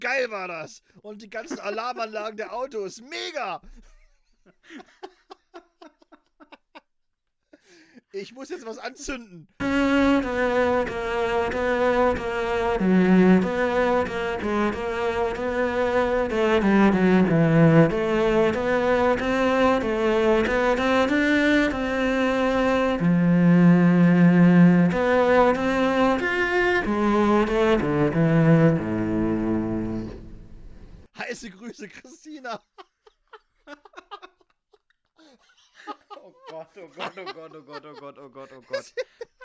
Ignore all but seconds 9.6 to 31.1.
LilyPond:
\new Staff \with { instrumentName = "cello" } { \time 4/4 \tempo 4 = 94 cis'4 b4 ais4 b4 | ais4 fis4 b4 ais8 gis8 | ais4 b4. a8 g8 fis8 | e4 a4 b4 c'4 |
a4 b8 c'8 d'4 c'4~ | c'4 f2. | b4 c'4 f'4 gis4 | a8 d8 e4 a,2 | }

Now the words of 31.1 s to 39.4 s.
Heiße Grüße, Christina. Oh Gott, oh Gott, oh Gott, oh Gott, oh Gott, oh Gott, oh Gott.